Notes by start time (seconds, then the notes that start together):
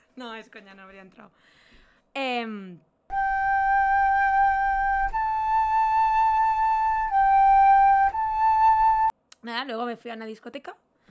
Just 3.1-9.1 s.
3.10 G5
5.12 A5
7.10 G5
8.12 A5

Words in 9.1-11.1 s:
nada, luego me fui a una discoteca